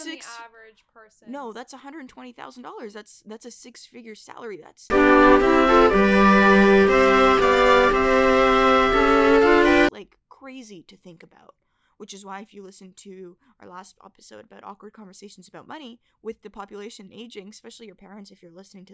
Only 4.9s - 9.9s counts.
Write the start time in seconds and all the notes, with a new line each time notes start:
4.90 B3 D4 G4 D5
5.40 C4 E4 E5
5.66 F4 A4
5.89 G3 G4 B4 D5
6.87 C4 C5 E5
7.39 B3 D5 F5
7.91 C4 C5 E5
8.93 C#4 A4
9.40 D4 F4 F5
9.64 B4 G5